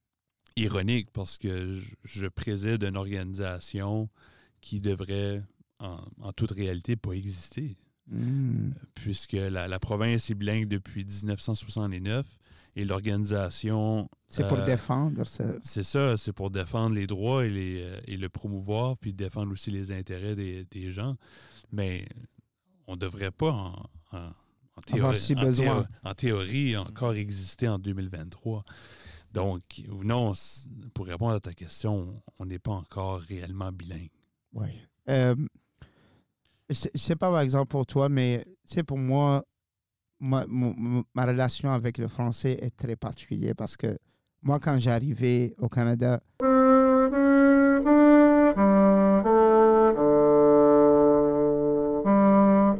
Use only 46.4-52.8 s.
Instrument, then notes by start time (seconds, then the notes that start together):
bassoon
46.40 C4
47.10 C#4
47.84 D4
48.55 G3
49.22 A3
49.94 D3
52.03 G3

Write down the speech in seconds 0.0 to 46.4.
ironique parce que je, je préside une organisation qui devrait en, en toute réalité pas exister. Hmm. puisque la, la province est bilingue depuis 1969 et l'organisation, C'est pour Euh, défendre ça. c'est ça, c'est pour défendre les droits et, les, euh, et le promouvoir, puis défendre aussi les intérêts des, des gens. Mais on ne devrait pas, en, en- en théorie, si en encore exister en 2023. Donc, non, pour répondre à ta question, on n'est pas encore réellement bilingue. Oui. Euh, je sais pas, par exemple, pour toi, mais sais, pour moi, ma, relation avec le français est très particulière parce que moi, quand j'arrivais au Canada,